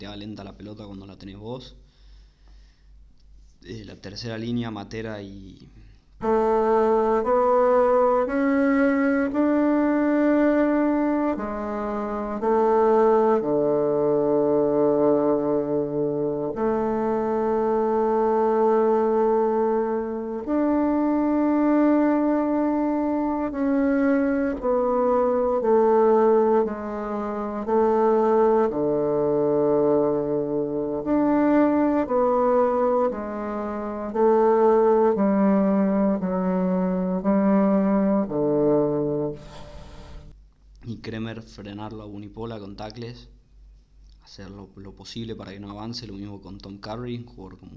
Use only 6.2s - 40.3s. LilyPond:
\new Staff \with { instrumentName = "bassoon" } { \time 4/4 \tempo 4 = 58 a4 b4 cis'4 d'4~ | d'4 gis4 a4 d4~ | d2 a2~ | a4.~ a16 d'2~ d'16~ |
d'8. cis'4 b4 a4 gis16~ | gis8. a4 d2~ d16 | d'4 b4 gis4 a4 | g4 fis4 g4 d4 | }